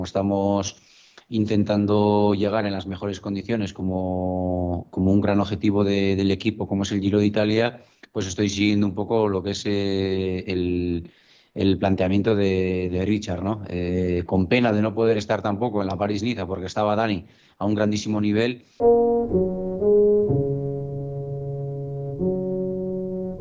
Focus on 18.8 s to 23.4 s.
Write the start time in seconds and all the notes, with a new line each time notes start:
18.80 A#3
19.32 F#3
19.79 G#3
20.29 C#3
22.19 F#3